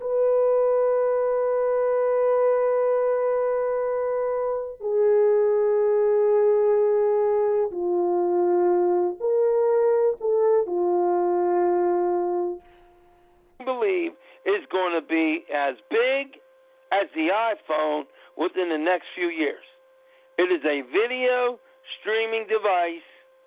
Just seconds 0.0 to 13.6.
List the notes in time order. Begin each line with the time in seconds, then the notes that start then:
0.00 B4
4.80 G#4
7.71 F4
9.20 A#4
10.20 A4
10.66 F4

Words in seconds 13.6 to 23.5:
believe is going to be as big as the iPhone within the next few years. It is a video streaming device